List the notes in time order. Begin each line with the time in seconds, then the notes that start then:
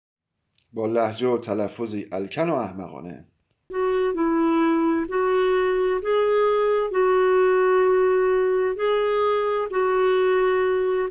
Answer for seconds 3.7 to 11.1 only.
3.70 F#4
4.14 E4
5.08 F#4
6.01 G#4
6.91 F#4
8.76 G#4
9.70 F#4